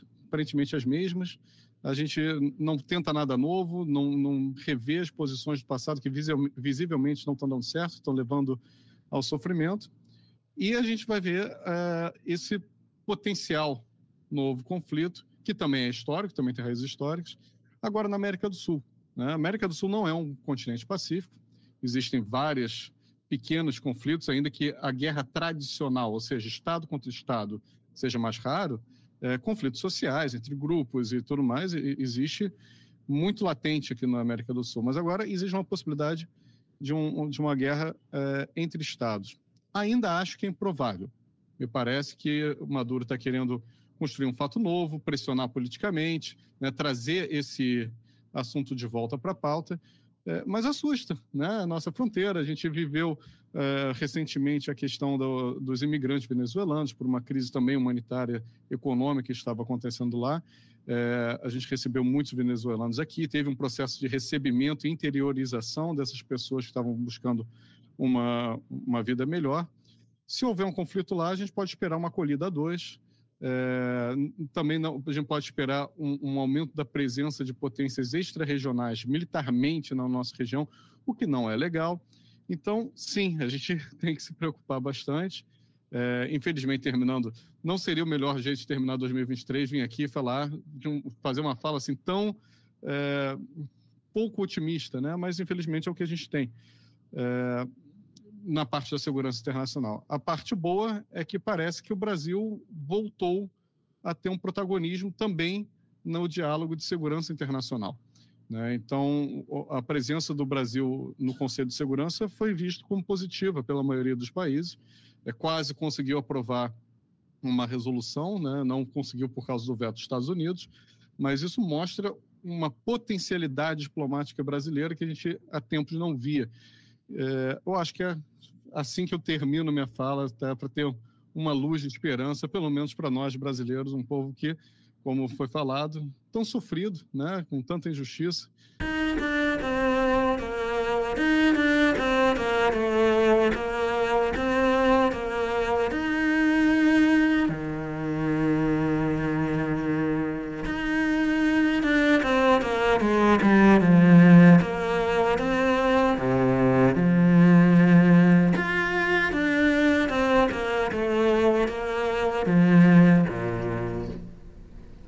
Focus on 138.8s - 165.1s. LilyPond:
\new Staff \with { instrumentName = "cello" } { \time 4/4 \tempo 4 = 76 dis'8 d'8 c'4 ais4 dis'8 d'8 | c'8 ais8 a4 ais4 c'4 | ais4 dis'2 dis4~ | dis2. dis'4~ |
dis'8 d'8 c'8 ais8 gis8 g8 f4 | ais4 c'4 c4 f4~ | f4 f'4 d'4 c'8 ais8 | a4 ais4 f4 ais,4 | }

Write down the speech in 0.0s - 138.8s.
aparentemente as mesmas. A gente não tenta nada novo, não, não revê as posições do passado que visivelmente não estão dando certo, estão levando ao sofrimento. E a gente vai ver uh, esse potencial novo conflito, que também é histórico, também tem raízes históricas, agora na América do Sul. Né? A América do Sul não é um continente pacífico, existem vários pequenos conflitos, ainda que a guerra tradicional, ou seja, Estado contra Estado, seja mais raro, é, conflitos sociais entre grupos e tudo mais, existe muito latente aqui na América do Sul. Mas agora existe uma possibilidade de, um, de uma guerra é, entre Estados. Ainda acho que é improvável. Me parece que o Maduro está querendo construir um fato novo, pressionar politicamente, né, trazer esse assunto de volta para a pauta, é, mas assusta né, a nossa fronteira. A gente viveu é, recentemente a questão do, dos imigrantes venezuelanos, por uma crise também humanitária, econômica que estava acontecendo lá. É, a gente recebeu muitos venezuelanos aqui, teve um processo de recebimento e interiorização dessas pessoas que estavam buscando uma, uma vida melhor. Se houver um conflito lá, a gente pode esperar uma acolhida a dois. É, também não, a gente pode esperar um, um aumento da presença de potências extra-regionais militarmente na nossa região, o que não é legal. Então, sim, a gente tem que se preocupar bastante. É, infelizmente, terminando, não seria o melhor jeito de terminar 2023 vir aqui falar, um, fazer uma fala assim tão é, pouco otimista, né? mas infelizmente é o que a gente tem. É, na parte da segurança internacional. A parte boa é que parece que o Brasil voltou a ter um protagonismo também no diálogo de segurança internacional. Né? Então, a presença do Brasil no Conselho de Segurança foi vista como positiva pela maioria dos países. É, quase conseguiu aprovar uma resolução, né? não conseguiu por causa do veto dos Estados Unidos, mas isso mostra uma potencialidade diplomática brasileira que a gente há tempos não via. É, eu acho que é assim que eu termino minha fala, tá, para ter uma luz de esperança, pelo menos para nós brasileiros, um povo que, como foi falado, tão sofrido, né, com tanta injustiça.